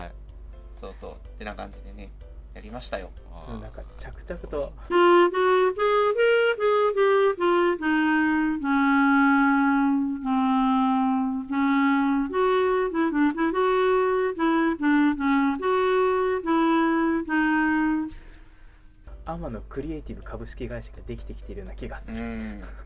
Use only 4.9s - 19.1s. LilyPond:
\new Staff \with { instrumentName = "clarinet" } { \time 4/4 \tempo 4 = 146 f'4 fis'4 gis'4 ais'4 | gis'4 g'4 f'4 dis'4~ | dis'4 cis'2.~ | cis'4 c'2. |
cis'2 fis'4. e'8 | d'8 e'8 fis'2 e'4 | d'4 cis'4 fis'2 | e'2 dis'2 | }